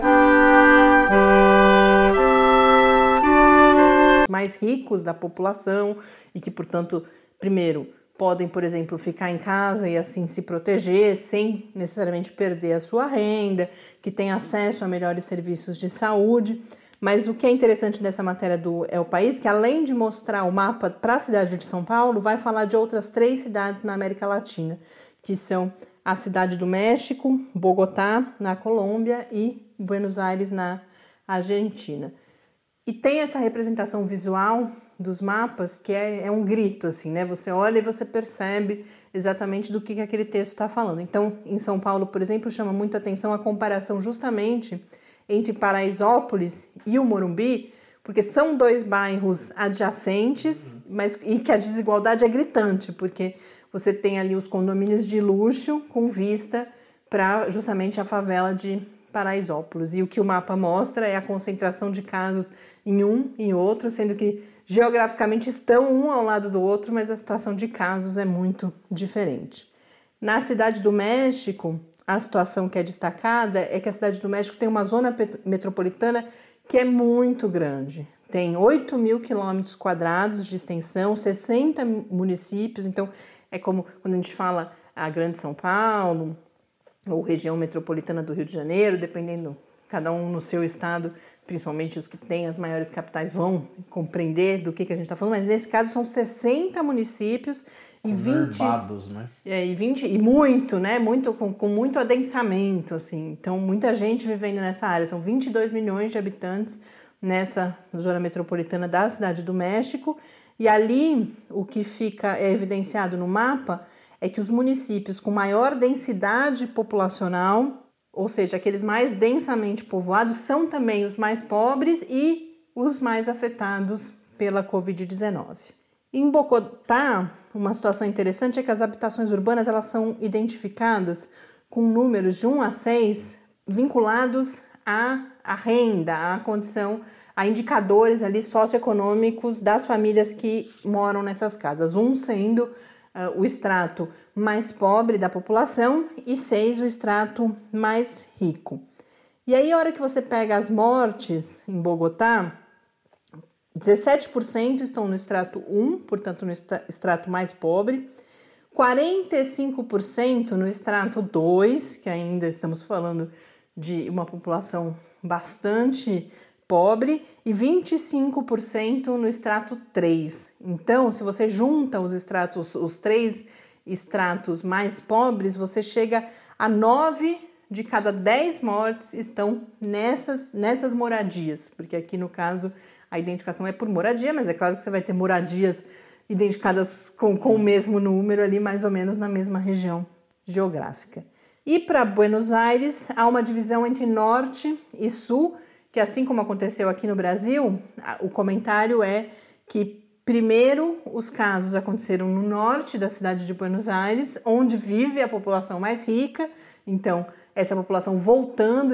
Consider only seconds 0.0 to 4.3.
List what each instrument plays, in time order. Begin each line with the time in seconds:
0.00 bassoon B3, clarinet D4, oboe G4, flute G5
1.08 bassoon G3, clarinet G4, oboe B4
2.12 bassoon C4, oboe E5, flute A5
3.21 bassoon D4, clarinet F#4, oboe D5
3.77 oboe C5